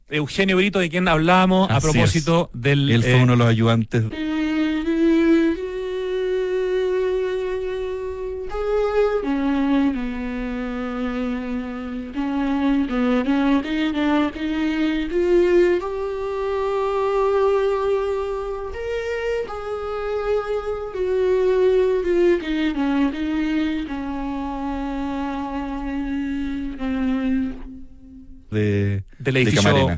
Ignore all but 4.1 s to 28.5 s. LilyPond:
\new Staff \with { instrumentName = "viola" } { \time 4/4 \tempo 4 = 82 dis'4 e'4 fis'2~ | fis'2 gis'4 cis'4 | b2. cis'4 | b8 cis'8 dis'8 d'8 dis'4 f'4 |
g'1 | ais'4 gis'2 fis'4~ | fis'8 f'8 dis'8 cis'8 dis'4 cis'4~ | cis'2. c'4 | }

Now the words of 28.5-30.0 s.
de, del de edificio.